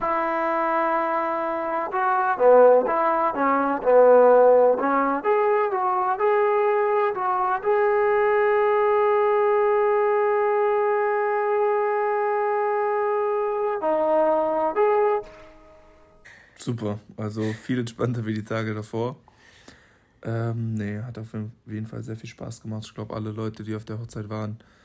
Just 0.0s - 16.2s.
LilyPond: \new Staff \with { instrumentName = "trombone" } { \time 4/4 \tempo 4 = 126 e'1 | fis'4 b4 e'4 cis'4 | b2 cis'4 gis'4 | fis'4 gis'2 fis'4 |
gis'1~ | gis'1~ | gis'1~ | gis'4 dis'2 gis'4 | }